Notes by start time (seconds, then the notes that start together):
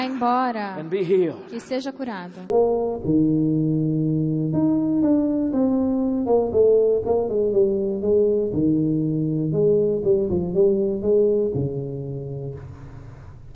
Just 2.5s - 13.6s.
2.50 A#3
3.04 D#3
4.52 D#4
5.02 D4
5.52 C4
6.26 A#3
6.52 A3
7.05 A#3
7.28 G#3
7.52 G3
8.01 G#3
8.53 D#3
9.52 G#3
10.04 G3
10.29 F3
10.54 G3
11.01 G#3
11.54 C#3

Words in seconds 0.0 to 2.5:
embora and be healed. e seja curado.